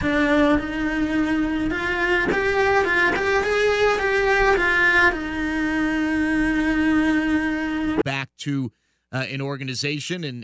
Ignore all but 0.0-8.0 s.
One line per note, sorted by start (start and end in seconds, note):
0.01 0.58 D4
0.59 1.70 D#4
1.70 2.28 F4
2.31 2.84 G4
2.84 3.13 F4
3.16 3.43 G4
3.43 3.98 G#4
3.98 4.56 G4
4.56 5.12 F4
5.12 7.97 D#4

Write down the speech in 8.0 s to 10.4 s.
back to uh, an organization, and,